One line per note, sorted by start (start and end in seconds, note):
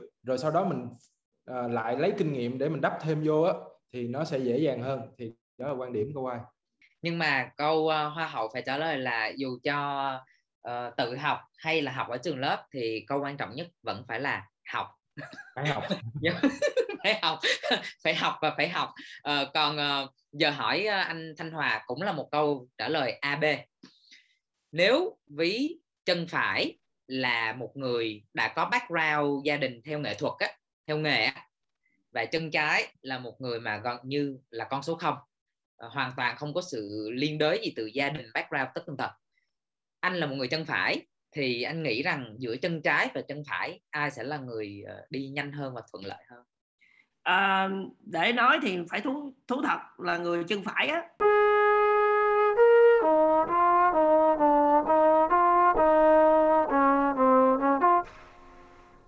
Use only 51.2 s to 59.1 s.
51.20 52.56 G#4
52.56 53.01 A#4
53.01 53.47 D#4
53.47 53.93 F4
53.93 54.37 D#4
54.37 54.83 D4
54.86 55.29 D#4
55.29 55.75 F4
55.76 56.68 D#4
56.69 57.15 C#4
57.15 57.59 C4
57.59 57.80 C#4
57.80 58.03 F4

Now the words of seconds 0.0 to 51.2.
rồi sau đó mình uh, lại lấy kinh nghiệm để mình đắp thêm vô á thì nó sẽ dễ dàng hơn. Thì đó là quan điểm của Quai nhưng mà câu uh, hoa hậu phải trả lời là dù cho uh, tự học hay là học ở trường lớp thì câu quan trọng nhất vẫn phải là học phải học. Dạ. Phải học. Phải học và phải học. À, còn à, giờ hỏi ờ, anh Thanh Hòa cũng là một câu trả lời AB nếu ví chân phải là một người đã có background gia đình theo nghệ thuật á, theo nghề á, và chân trái là một người mà gần như là con số không à, hoàn toàn không có sự liên đới gì từ gia đình background tất tần tật anh là một người chân phải thì anh nghĩ rằng giữa chân trái và chân phải ai sẽ là người ờ, đi nhanh hơn và thuận lợi hơn? À, để nói thì phải thú thú thật là người chân phải á